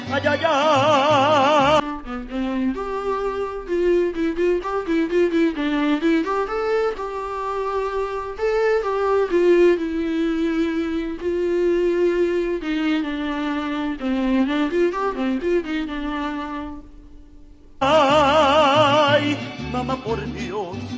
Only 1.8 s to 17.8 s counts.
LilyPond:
\new Staff \with { instrumentName = "viola" } { \time 4/4 \tempo 4 = 128 d'8 b8 c'4 g'2 | f'4 e'8 f'8 g'8 e'8 f'8 e'8 | d'4 e'8 g'8 a'4 g'4~ | g'2 a'4 g'4 |
f'4 e'2. | f'2. dis'4 | d'2 c'4 d'8 f'8 | g'8 c'8 f'8 dis'8 d'2 | }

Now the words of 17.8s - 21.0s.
ay. Mamá, por Dios,